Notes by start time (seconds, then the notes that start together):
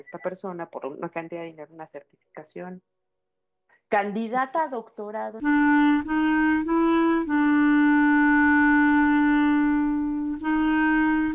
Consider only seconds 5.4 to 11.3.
5.40 D4
6.04 D#4
6.64 E4
7.25 D4
10.40 D#4